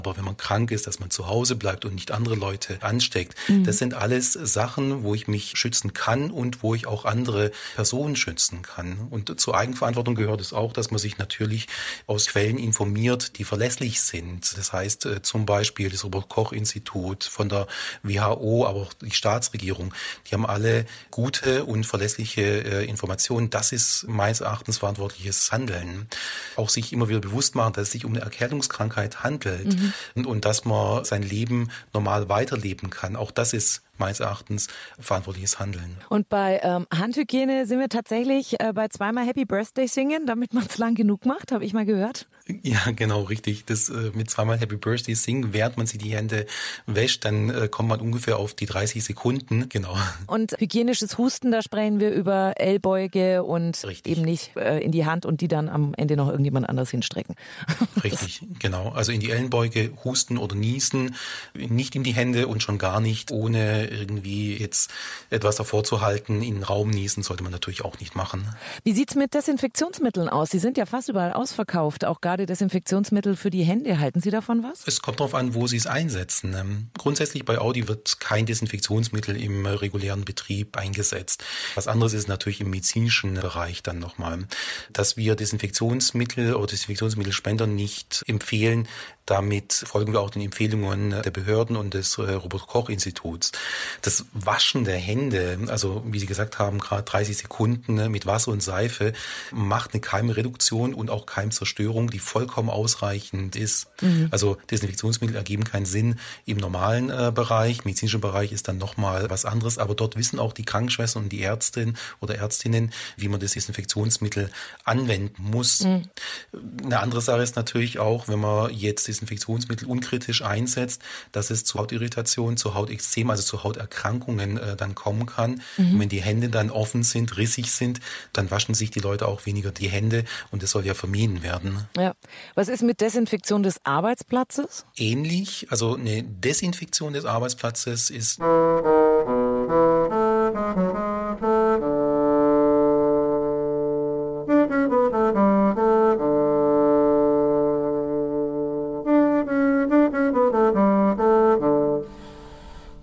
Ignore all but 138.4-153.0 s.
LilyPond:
\new Staff \with { instrumentName = "bassoon" } { \time 4/4 \tempo 4 = 141 e4 dis4 b,4 e4 | a4 gis8 fis8 gis4 a4 | d1~ | d2~ d16 d'8 cis'8 b8 a16~ |
a16 g4 a4 d4.~ d16~ | d1~ | d4 d'4 cis'4 d'8 cis'8 | b8 a8 g4 a4 d4 | }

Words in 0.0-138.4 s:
aber wenn man krank ist, dass man zu Hause bleibt und nicht andere Leute ansteckt. Mhm. Das sind alles Sachen, wo ich mich schützen kann und wo ich auch andere Personen schützen kann. Und zur Eigenverantwortung gehört es auch, dass man sich natürlich aus Quellen informiert, die verlässlich sind. Das heißt äh, zum Beispiel das Robert Koch Institut von der WHO, aber auch auch die Staatsregierung, die haben alle gute und verlässliche äh, Informationen. Das ist meines Erachtens verantwortliches Handeln. Auch sich immer wieder bewusst machen, dass es sich um eine Erkältungskrankheit handelt mhm. und, und dass man sein Leben normal weiterleben kann. Auch das ist meines Erachtens verantwortliches Handeln. Und bei ähm, Handhygiene sind wir tatsächlich äh, bei zweimal Happy Birthday singen, damit man es lang genug macht, habe ich mal gehört. Ja, genau, richtig. Das äh, mit zweimal Happy Birthday singen, während man sich die Hände wäscht, dann äh, kommt man ungefähr auf die 30 Sekunden, genau. Und hygienisches Husten, da sprechen wir über Ellbeuge und richtig. eben nicht äh, in die Hand und die dann am Ende noch irgendjemand anders hinstrecken. Richtig, genau. Also in die Ellenbeuge husten oder niesen, nicht in die Hände und schon gar nicht ohne irgendwie jetzt etwas davor zu halten. In den Raum niesen sollte man natürlich auch nicht machen. Wie sieht's mit Desinfektionsmitteln aus? Sie sind ja fast überall ausverkauft, auch gerade Desinfektionsmittel für die Hände. Halten Sie davon was? Es kommt darauf an, wo Sie es einsetzen. Ähm, grundsätzlich bei Audi wird kein Desinfektionsmittel im regulären Betrieb eingesetzt. Was anderes ist natürlich im medizinischen Bereich dann nochmal, dass wir Desinfektionsmittel oder Desinfektionsmittelspender nicht empfehlen, damit folgen wir auch den Empfehlungen der Behörden und des äh, Robert Koch Instituts. Das Waschen der Hände, also wie Sie gesagt haben, gerade 30 Sekunden ne, mit Wasser und Seife, macht eine Keimreduktion und auch Keimzerstörung, die vollkommen ausreichend ist. Mhm. Also Desinfektionsmittel ergeben keinen Sinn im normalen äh, Bereich. Medizinischer Bereich ist dann nochmal was anderes, aber dort wissen auch die Krankenschwestern und die Ärztinnen oder Ärztinnen, wie man das Desinfektionsmittel anwenden muss. Mhm. Eine andere Sache ist natürlich auch, wenn man jetzt Desinfektionsmittel unkritisch einsetzt, dass es zu Hautirritation, zu Hautexzem, also zu Hauterkrankungen äh, dann kommen kann. Mhm. Und wenn die Hände dann offen sind, rissig sind, dann waschen sich die Leute auch weniger die Hände und das soll ja vermieden werden. Ja. Was ist mit Desinfektion des Arbeitsplatzes? Ähnlich. Also eine Desinfektion des Arbeitsplatzes ist